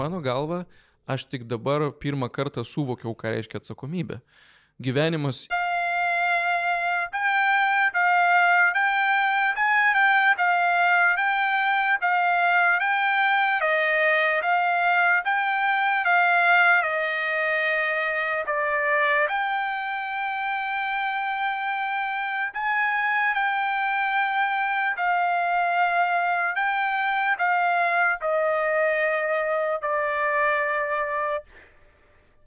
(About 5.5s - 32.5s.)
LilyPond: \new Staff \with { instrumentName = "trumpet" } { \time 4/4 \tempo 4 = 74 f''2 g''4 f''4 | g''4 gis''8 g''8 f''4 g''4 | f''4 g''4 dis''4 f''4 | g''4 f''4 dis''2 |
d''4 g''2.~ | g''4 gis''4 g''2 | f''2 g''4 f''4 | dis''2 d''2 | }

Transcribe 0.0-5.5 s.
mano galva, aš tik dabar pirmą kartą suvokiau, ką reiškia atsakomybė. Gyvenimas